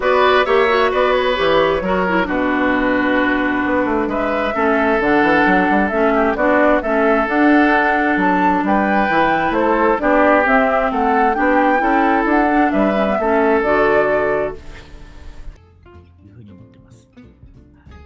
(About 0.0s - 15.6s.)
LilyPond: <<
  \new Staff \with { instrumentName = "flute" } { \time 4/4 \tempo 4 = 132 d''4 e''4 d''8 cis''4.~ | cis''4 b'2.~ | b'4 e''2 fis''4~ | fis''4 e''4 d''4 e''4 |
fis''2 a''4 g''4~ | g''4 c''4 d''4 e''4 | fis''4 g''2 fis''4 | e''2 d''2 | }
  \new Staff \with { instrumentName = "oboe" } { \time 4/4 b'4 cis''4 b'2 | ais'4 fis'2.~ | fis'4 b'4 a'2~ | a'4. g'8 fis'4 a'4~ |
a'2. b'4~ | b'4 a'4 g'2 | a'4 g'4 a'2 | b'4 a'2. | }
  \new Staff \with { instrumentName = "clarinet" } { \time 4/4 fis'4 g'8 fis'4. g'4 | fis'8 e'8 d'2.~ | d'2 cis'4 d'4~ | d'4 cis'4 d'4 cis'4 |
d'1 | e'2 d'4 c'4~ | c'4 d'4 e'4. d'8~ | d'8 cis'16 b16 cis'4 fis'2 | }
  \new Staff \with { instrumentName = "bassoon" } { \time 4/4 b4 ais4 b4 e4 | fis4 b,2. | b8 a8 gis4 a4 d8 e8 | fis8 g8 a4 b4 a4 |
d'2 fis4 g4 | e4 a4 b4 c'4 | a4 b4 cis'4 d'4 | g4 a4 d2 | }
>>